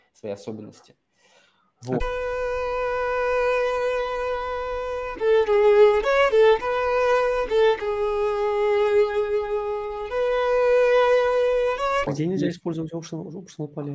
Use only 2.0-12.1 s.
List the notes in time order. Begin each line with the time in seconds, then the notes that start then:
2.00 B4
5.19 A4
5.47 G#4
6.03 C#5
6.30 A4
6.60 B4
7.49 A4
7.79 G#4
10.10 B4
11.77 C#5